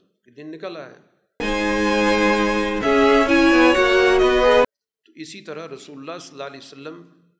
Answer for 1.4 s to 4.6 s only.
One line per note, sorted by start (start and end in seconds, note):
1.40 2.80 G#3
1.40 2.81 D#4
1.40 2.83 C5
1.40 2.80 G#5
2.82 3.28 C#4
2.82 3.52 C#4
2.82 3.26 G#4
2.82 3.28 E5
3.26 3.73 E4
3.26 4.19 C#5
3.26 3.74 G#5
3.52 3.75 B3
3.73 4.21 A#3
3.73 4.43 F#4
3.73 4.18 F#5
4.18 4.65 B3
4.18 4.65 B4
4.18 4.64 D#5
4.43 4.65 G#4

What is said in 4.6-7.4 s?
تو اسی طرح رسول اللہ صلی اللہ علیہ وسلم